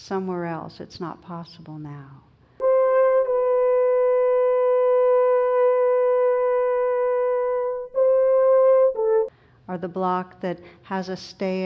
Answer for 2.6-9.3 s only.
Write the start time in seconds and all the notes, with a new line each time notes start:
2.60 C5
3.25 B4
7.94 C5
8.95 A4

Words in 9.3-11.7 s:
Or the block that has us stay